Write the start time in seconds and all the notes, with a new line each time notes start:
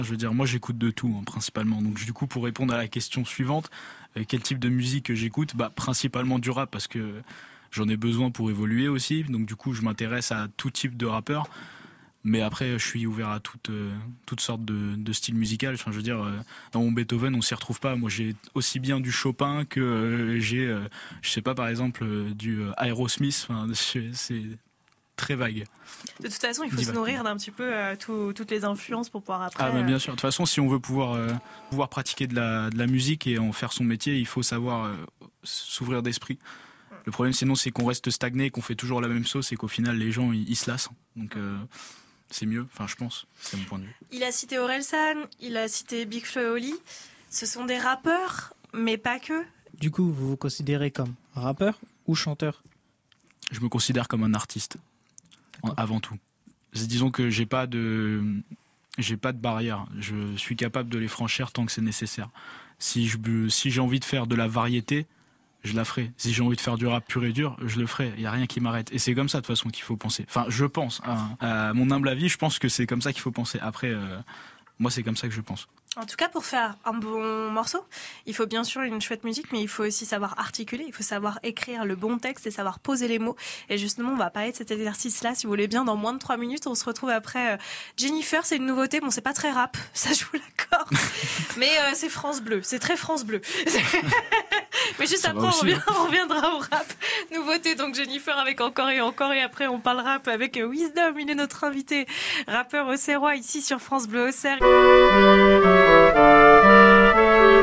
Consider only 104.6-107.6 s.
104.60 B3 F#4 B4 D5
105.09 G3 G4
105.61 F#3 C#5 E5
105.84 E3
106.12 D3 A4 D5 F5
106.61 G3 A#4 E5
107.11 A3 A4 C#5
107.39 G4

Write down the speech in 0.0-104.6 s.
Je veux dire, moi j'écoute de tout hein, principalement. Donc du coup, pour répondre à la question suivante, quel type de musique j'écoute? Bah principalement du rap parce que j'en ai besoin pour évoluer aussi. Donc du coup, je m'intéresse à tout type de rappeur. Mais après, je suis ouvert à toutes, euh, toutes sortes de, de styles musicaux. Enfin, je veux dire, euh, dans mon Beethoven, on s'y retrouve pas. Moi, j'ai aussi bien du Chopin que euh, j'ai, je sais pas, par exemple, du Aerosmith. Enfin, c'est très vague. De toute façon, il faut se nourrir d'un petit peu tout- toutes les influences pour pouvoir après. Ah, bien sûr. De toute façon, si on veut pouvoir, pouvoir pratiquer de la, de la musique et en faire son métier, il faut savoir s'ouvrir d'esprit. Le problème, sinon, c'est qu'on reste stagné, qu'on fait toujours la même sauce et qu'au final, les gens, ils, ils se lassent. Donc, euh, c'est mieux. Enfin, je pense. C'est mon point de vue. Il a cité Orelsan, il a cité Big Flo et Oli. Ce sont des rappeurs, mais pas que. Du coup, vous vous considérez comme rappeur ou chanteur? Je me considère comme un artiste. en- avant tout. C'est- Disons que j'ai pas de, j'ai pas de barrière. Je suis capable de les franchir tant que c'est nécessaire. Si je, si j'ai envie de faire de la variété, je la ferai. Si j'ai envie de faire du rap pur et dur, je le ferai. Il y a rien qui m'arrête. Et c'est comme ça de toute façon qu'il faut penser. Enfin, je pense. hein. À mon humble avis, je pense que c'est comme ça qu'il faut penser. Après, euh, moi, c'est comme ça que je pense. En tout cas, pour faire un bon morceau, il faut bien sûr une chouette musique, mais il faut aussi savoir articuler, il faut savoir écrire le bon texte et savoir poser les mots. Et justement, on va parler de cet exercice-là, si vous voulez bien, dans moins de trois minutes. On se retrouve après euh, Jennifer, c'est une nouveauté. Bon, c'est pas très rap, ça je vous l'accorde. mais euh, c'est France Bleu, c'est très France Bleu. mais juste Ça après, on, aussi, revient- hein. on reviendra au rap. Nouveauté, donc Jennifer avec encore et encore. Et après, on parle rap avec euh, Wisdom. Il est notre invité, rappeur auxerrois, ici sur France Bleu Auxerre.